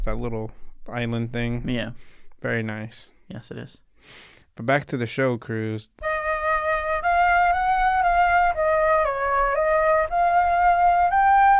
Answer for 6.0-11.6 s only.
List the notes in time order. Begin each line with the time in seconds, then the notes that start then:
6.01 D#5
7.02 F5
7.52 F#5
8.02 F5
8.54 D#5
9.04 C#5
9.55 D#5
10.09 F5
11.10 G5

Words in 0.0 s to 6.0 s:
That little island thing. Yeah, Very nice. yes, it is. But back to the show, Cruz.